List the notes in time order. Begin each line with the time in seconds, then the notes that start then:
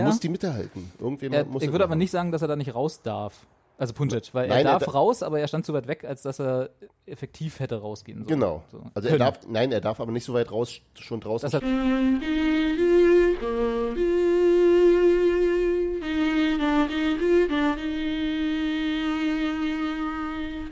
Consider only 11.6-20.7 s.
11.61 C4
12.21 D#4
12.77 F4
13.41 A#3
13.96 F4
16.01 D#4
16.59 D4
16.88 D#4
17.19 F4
17.49 D4
17.76 D#4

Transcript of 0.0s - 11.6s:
muss die Mitte halten. Irgendjemand er, muss ich würde aber nicht sagen, dass er da nicht raus darf. Also Puncic, weil Nein, er er darf da- raus, aber er stand so weit weg, als dass er effektiv hätte rausgehen sollen. Genau. So. Also er darf, nein, er darf aber nicht so weit raus, schon draußen Dass er